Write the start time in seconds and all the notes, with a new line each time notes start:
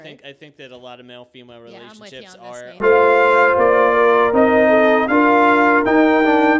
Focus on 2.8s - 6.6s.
2.80 A3 F4 C5 F5
3.57 A#3 D5
3.93 A#4
4.32 C4 D#4 D#5
4.68 A4
5.08 D4 F4 A#4 F5
5.85 D#4 G5
6.23 D4